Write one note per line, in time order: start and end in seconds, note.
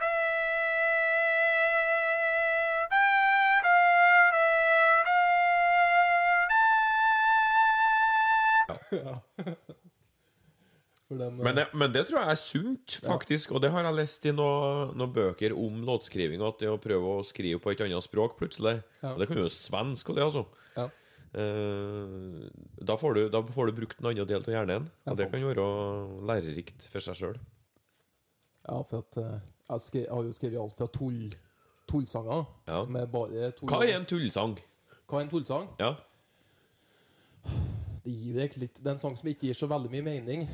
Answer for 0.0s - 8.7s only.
0.00 2.89 E5
2.90 3.62 G5
3.63 4.32 F5
4.32 5.04 E5
5.05 6.49 F5
6.49 8.65 A5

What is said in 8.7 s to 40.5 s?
ja. For den, Men, det, men det tror jeg er sunt, faktisk. Og det har jeg lest i noen noen bøker om låtskriving. At det å prøve å skrive på et annet språk plutselig Ja. Og det kan jo være svensk, og det, altså. ja. Eh, da, får du, da får du brukt en annen del av hjernen. Ja, Og det sant. kan være lærerikt for seg sjøl. ja, for at eh, jeg, skrev, jeg har jo skrevet alt fra tull, tullsanger, Ja. som er bare tull. Hva er en tullsang? Hva er en tullsang? Ja, Det gir egentlig litt Det er en sang som ikke gir så veldig mye mening.